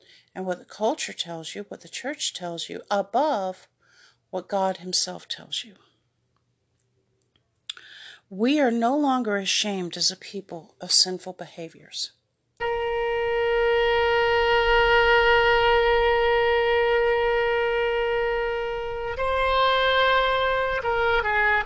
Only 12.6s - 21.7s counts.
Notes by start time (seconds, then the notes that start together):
12.60 A#4
19.17 C5
20.83 A#4
21.23 G#4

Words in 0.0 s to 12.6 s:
and what the culture tells you, what the church tells you, above what God Himself tells you. We are no longer ashamed as a people of sinful behaviors.